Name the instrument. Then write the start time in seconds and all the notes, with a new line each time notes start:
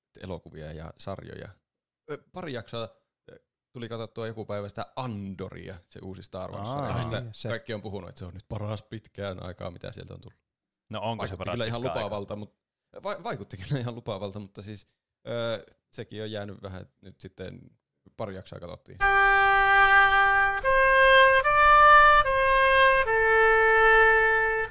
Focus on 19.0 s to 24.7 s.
oboe
19.00 G4
20.63 C5
21.43 D5
22.24 C5
23.05 A4